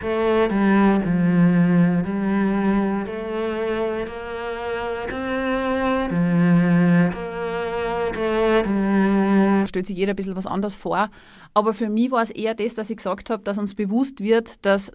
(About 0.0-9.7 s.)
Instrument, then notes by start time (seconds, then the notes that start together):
cello
0.01 A3
0.49 G3
1.04 F3
2.04 G3
3.06 A3
4.06 A#3
5.10 C4
6.10 F3
7.12 A#3
8.14 A3
8.64 G3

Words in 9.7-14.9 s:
stellt sich jeder ein bisschen was anderes vor. Aber für mich war es eher das, dass ich gesagt habe, dass uns bewusst wird, dass